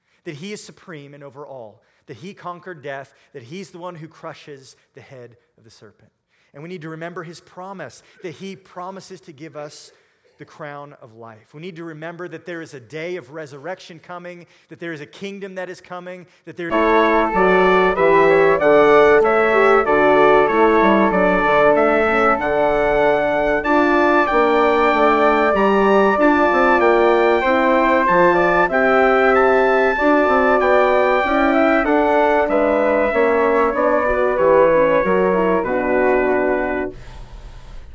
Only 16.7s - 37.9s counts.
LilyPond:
<<
  \new Staff \with { instrumentName = "trumpet" } { \time 4/4 \tempo 4 = 95 cis''4 d''4 e''4 fis''4 | e''4 d''4 cis''4 d''4 | e''4 fis''2 a''4 | g''2 ais''4 a''4 |
g''2 a''4 g''4 | a''2 g''2 | fis''4 e''2 d''4 | cis''2 b'2 | }
  \new Staff \with { instrumentName = "flute" } { \time 4/4 a'2 b'8 cis''8 d''4 | cis''4 a'2.~ | a'2. d''4~ | d''1~ |
d''4 c''4. d''8 e''4~ | e''4 d''2~ d''8 e''8 | a'4 b'4 cis''4. b'8~ | b'4 ais'4 fis'2 | }
  \new Staff \with { instrumentName = "horn" } { \time 4/4 e'4 fis'4 g'4 a'4~ | a'8 g'8 fis'4 e'4 d'4~ | d'8 cis'8 d'2 f'4 | d'2 g'4 f'4~ |
f'4 e'4 f'4 g'4~ | g'4 fis'2 e'4 | d'2 cis'4 d'8 fis'8 | g'8 cis'8 fis'8 e'8 d'2 | }
  \new Staff \with { instrumentName = "bassoon" } { \time 4/4 a4 fis4 e4 d4 | a4 d4 a8 g8 fis8 d8 | a4 d2 d'4 | ais4 a4 g4 d'8 c'8 |
ais4 c'4 f4 c'4~ | c'4 d'8 c'8 b4 cis'4 | d'4 gis4 ais4 b4 | e4 fis4 b,2 | }
>>